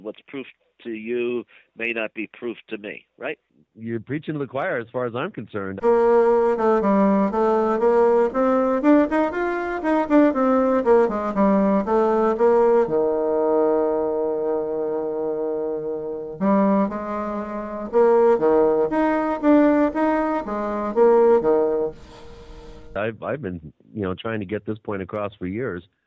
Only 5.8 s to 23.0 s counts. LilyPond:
\new Staff \with { instrumentName = "bassoon" } { \time 4/4 \tempo 4 = 119 ais4. a8 g4 a4 | ais4 c'4 d'8 dis'8 f'4 | dis'8 d'8 c'4 ais8 gis8 g4 | a4 ais4 dis2~ |
dis1~ | dis4 g4 gis2 | ais4 dis4 dis'4 d'4 | dis'4 gis4 ais4 dis4 | }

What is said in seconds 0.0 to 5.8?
What's proof to you may not be proof to me, right? You're preaching to the choir, as far as I'm concerned.